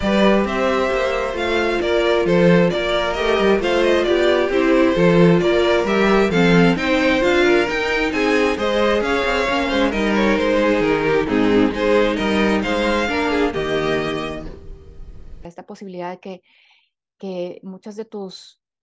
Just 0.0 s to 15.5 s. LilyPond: <<
  \new Staff \with { instrumentName = "violin" } { \time 4/4 \tempo 4 = 133 d''4 e''2 f''4 | d''4 c''4 d''4 dis''4 | f''8 dis''8 d''4 c''2 | d''4 e''4 f''4 g''4 |
f''4 g''4 gis''4 dis''4 | f''2 dis''8 cis''8 c''4 | ais'4 gis'4 c''4 dis''4 | f''2 dis''2 | }
  \new Staff \with { instrumentName = "violin" } { \time 4/4 b'4 c''2. | ais'4 a'4 ais'2 | c''4 g'2 a'4 | ais'2 a'4 c''4~ |
c''8 ais'4. gis'4 c''4 | cis''4. c''8 ais'4. gis'8~ | gis'8 g'8 dis'4 gis'4 ais'4 | c''4 ais'8 gis'8 g'2 | }
  \new Staff \with { instrumentName = "viola" } { \time 4/4 g'2. f'4~ | f'2. g'4 | f'2 e'4 f'4~ | f'4 g'4 c'4 dis'4 |
f'4 dis'2 gis'4~ | gis'4 cis'4 dis'2~ | dis'4 c'4 dis'2~ | dis'4 d'4 ais2 | }
  \new Staff \with { instrumentName = "cello" } { \time 4/4 g4 c'4 ais4 a4 | ais4 f4 ais4 a8 g8 | a4 b4 c'4 f4 | ais4 g4 f4 c'4 |
d'4 dis'4 c'4 gis4 | cis'8 c'8 ais8 gis8 g4 gis4 | dis4 gis,4 gis4 g4 | gis4 ais4 dis2 | }
>>